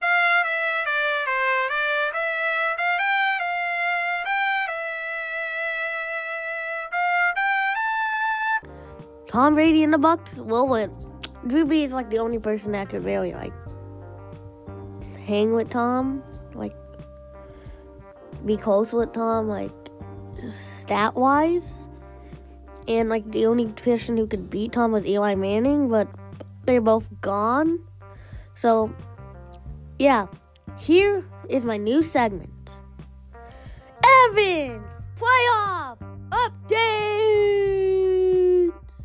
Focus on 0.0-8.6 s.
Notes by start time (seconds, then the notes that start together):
0.01 F5
0.44 E5
0.85 D5
1.26 C5
1.69 D5
2.13 E5
2.77 F5
2.99 G5
3.39 F5
4.25 G5
4.67 E5
6.91 F5
7.35 G5
7.75 A5